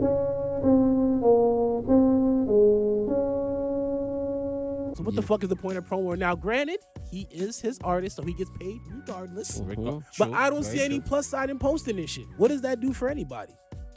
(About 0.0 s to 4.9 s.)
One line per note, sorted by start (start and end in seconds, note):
0.00 0.62 C#4
0.62 1.21 C4
1.21 1.83 A#3
1.87 2.46 C4
2.46 3.06 G#3
3.06 4.92 C#4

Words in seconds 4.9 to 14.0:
So what the fuck is the point of promo? Now, granted, he is his artist, so he gets paid regardless. Mhm. But True, I don't see any plus side in posting this shit. What does that do for anybody?